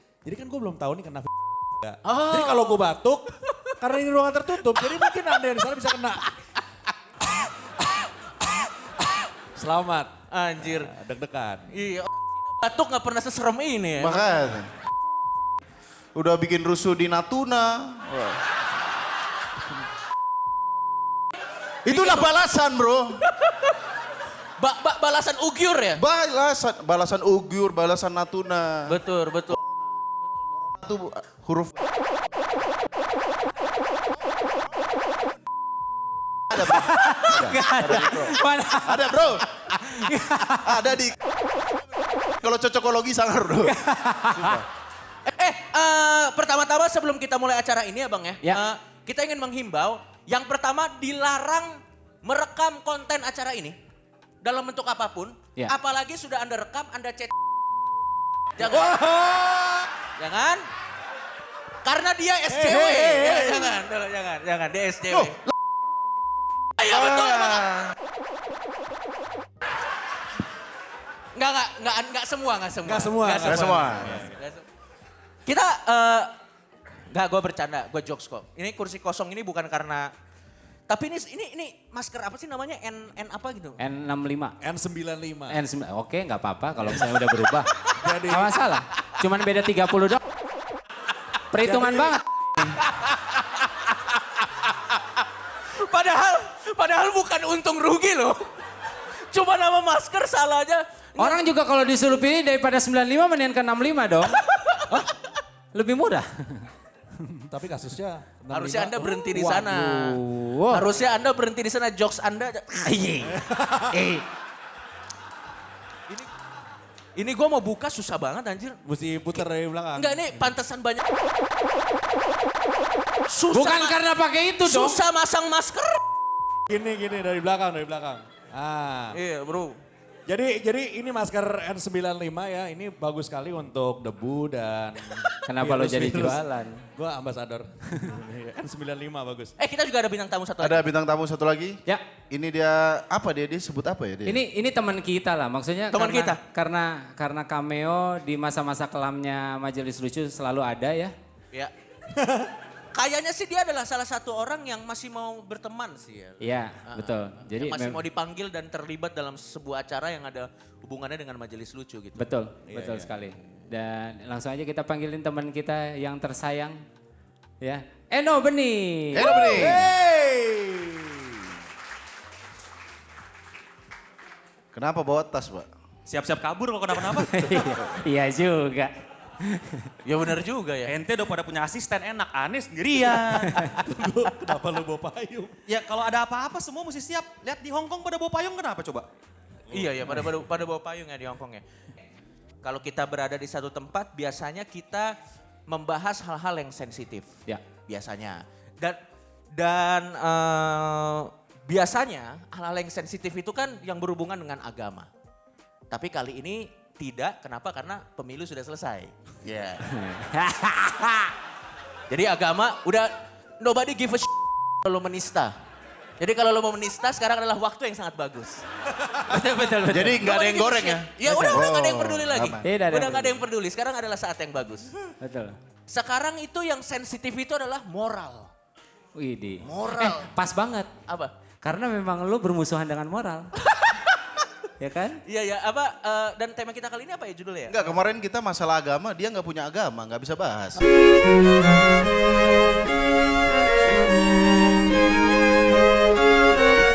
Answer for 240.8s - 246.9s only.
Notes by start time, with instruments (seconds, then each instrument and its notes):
240.80 cello C#4, viola F4, violin G#4 C#5
241.20 cello F#3, viola F#4, violin A#4
241.42 violin C5 D#5
241.59 cello F3, viola G#4, violin C#5 F5
241.80 cello F#3
242.03 cello G#3, violin C5 D#5
242.86 cello C#4, violin C#5 F5
243.50 cello C4
243.66 cello A#3, viola A#4
243.90 cello G#3
244.07 cello G3, viola D#4, violin A#5
244.89 cello G#3, violin C5 G#5
245.12 violin A#4
245.29 violin C5
245.71 viola G#4, violin D#5
246.14 cello C#4, violin C#5 F5
246.55 cello C4, viola A#4, violin F#5
246.79 cello A#3